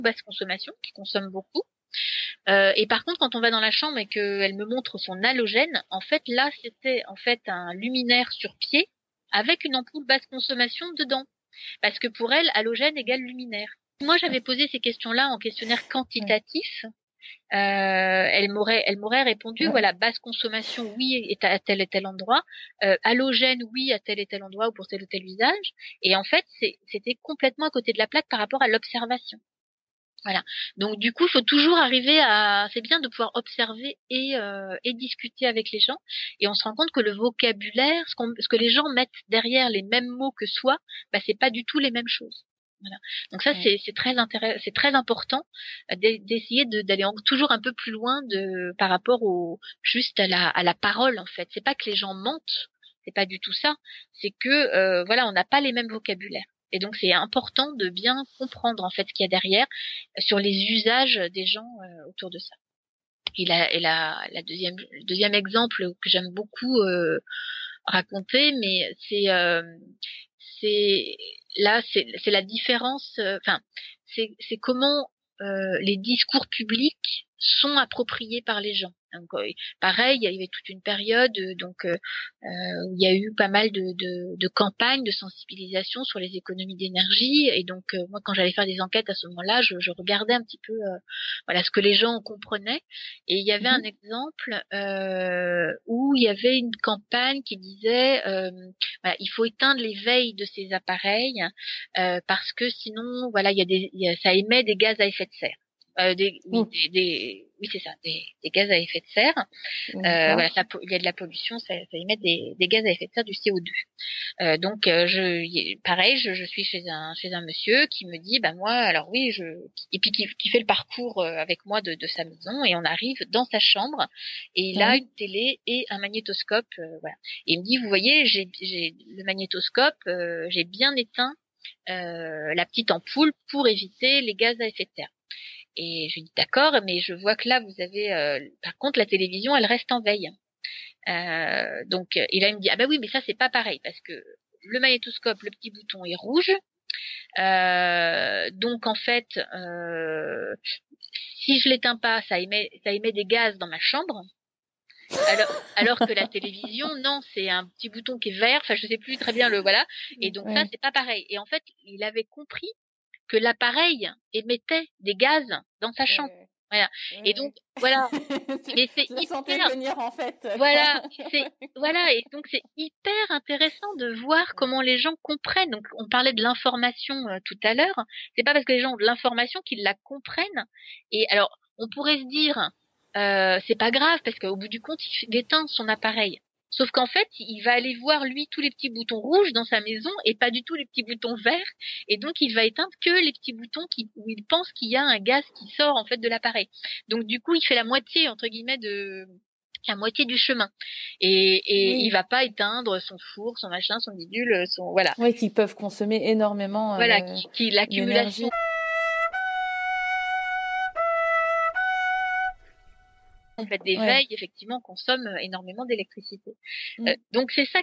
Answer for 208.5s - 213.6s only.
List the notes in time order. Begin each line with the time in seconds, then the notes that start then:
208.50 E5
209.31 F#5
210.95 E5
211.74 F#5